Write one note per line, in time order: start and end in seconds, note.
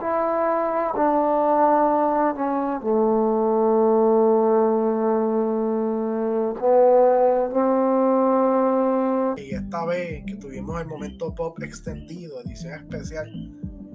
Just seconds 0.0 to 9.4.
0.00 0.94 E4
0.96 2.34 D4
2.34 2.80 C#4
2.80 6.55 A3
6.59 7.50 B3
7.50 9.37 C4